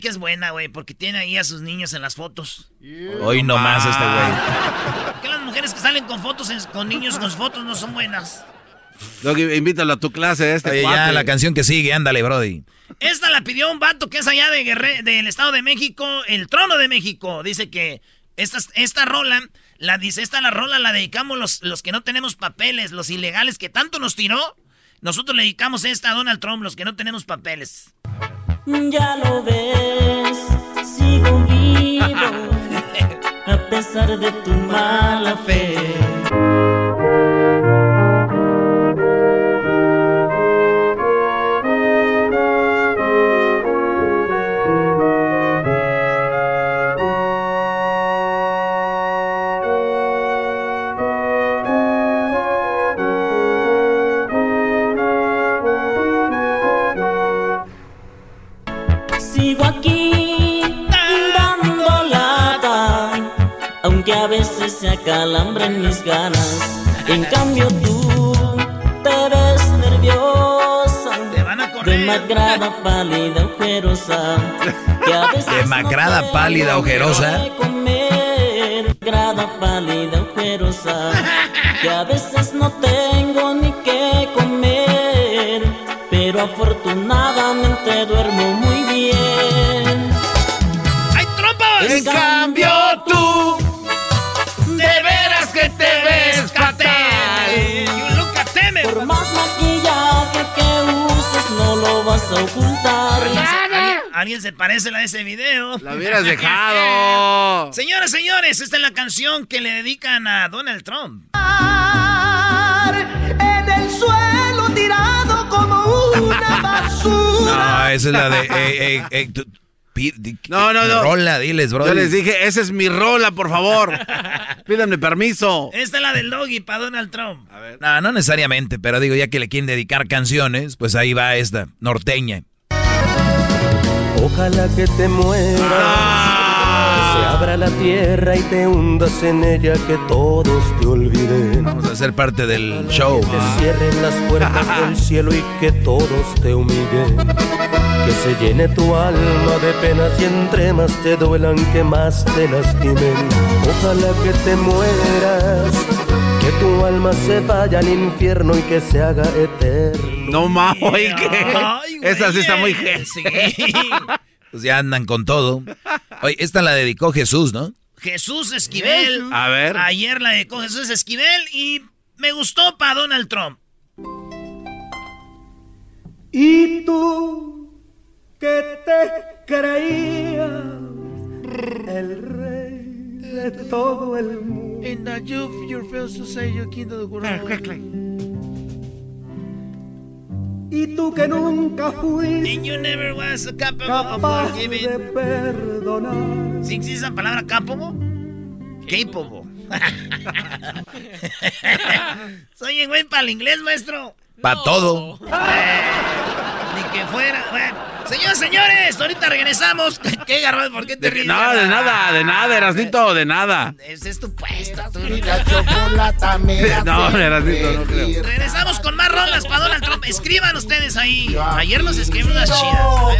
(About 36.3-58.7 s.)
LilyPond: <<
  \new Staff \with { instrumentName = "trumpet" } { \time 4/4 \tempo 4 = 90 gis'4 g'4 f'4 dis'4 | ais'2 c''4 cis''4 | dis''4 f''4 dis''4 cis''4~ | cis''4 dis''4 e''4 f''4 |
ais''1 | fis''2 dis''4 gis''4~ | gis''4 fis''2 dis''4 | f''4 fis''4 gis''4 fis''4 | }
  \new Staff \with { instrumentName = "horn" } { \time 4/4 dis'2 d'4 ais4 | dis'4 g'4 gis'4 ais'4 | gis'2~ gis'8 fis'8 f'4 | ais'4. c''8 cis''2~ |
cis''1~ | cis''2 b'4 dis''4 | cis''8 b'8 ais'2 gis'4~ | gis'4 ais'4 b'4 ais'4 | }
  \new Staff \with { instrumentName = "trombone" } { \time 4/4 c'4 ais4. gis8 g4 | ais4 dis'2 f'4 | dis'4 cis'4 c'4 cis'4 | fis'2 gis'2 |
fis'1~ | fis'1 | f'4 cis'2 dis'4 | cis'4. fis'4 f'8 fis'4 | }
  \new Staff \with { instrumentName = "tuba" } { \time 4/4 gis,4 dis4 ais,4 dis4 | g4 dis4 gis4 ais4 | c'4 cis'4 gis4 ais8 gis8 | fis8 e8 dis4 cis2 |
fis1 | ais2 b4 c'4 | cis'4 fis8 gis8 ais4 c'4 | cis'4 ais8 dis'8 b8 cis'8 fis4 | }
>>